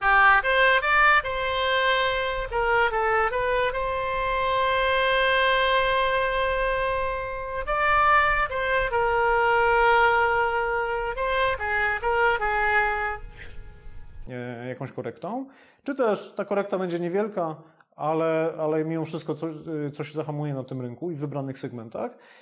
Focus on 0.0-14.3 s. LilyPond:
\new Staff \with { instrumentName = "oboe" } { \time 4/4 \tempo 4 = 145 g'4 c''4 d''4 c''4~ | c''2 ais'4 a'4 | b'4 c''2.~ | c''1~ |
c''2~ c''8 d''4.~ | d''8 c''4 ais'2~ ais'8~ | ais'2. c''4 | gis'4 ais'4 gis'2 | }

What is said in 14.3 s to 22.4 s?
e, jakąś korektą. Czy też ta korekta będzie niewielka, ale, ale mimo wszystko coś, y, coś zahamuje na tym rynku i w wybranych segmentach.